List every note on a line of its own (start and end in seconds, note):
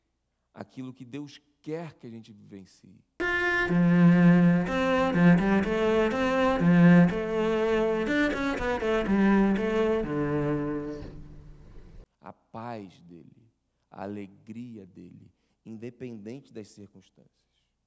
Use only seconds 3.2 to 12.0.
3.20 3.69 F4
3.69 4.66 F3
4.67 5.14 C4
5.14 5.38 F3
5.39 5.63 G3
5.64 6.11 A3
6.11 6.60 C4
6.60 7.08 F3
7.10 8.07 A3
8.07 8.31 D4
8.33 8.57 C#4
8.58 8.80 B3
8.80 9.05 A3
9.07 9.55 G3
9.57 10.03 A3
10.03 11.01 D3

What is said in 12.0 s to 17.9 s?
a paz dele, a alegria dele, independente das circunstâncias.